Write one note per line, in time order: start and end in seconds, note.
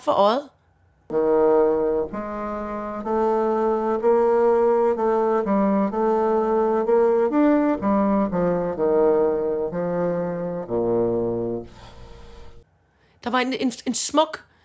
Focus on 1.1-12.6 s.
1.10 2.05 D#3
2.12 3.04 G#3
3.04 3.99 A3
4.01 4.95 A#3
4.95 5.43 A3
5.45 5.91 G3
5.91 6.85 A3
6.85 7.29 A#3
7.29 7.77 D4
7.81 8.28 G3
8.31 8.76 F3
8.76 9.71 D#3
9.71 10.66 F3
10.67 11.62 A#2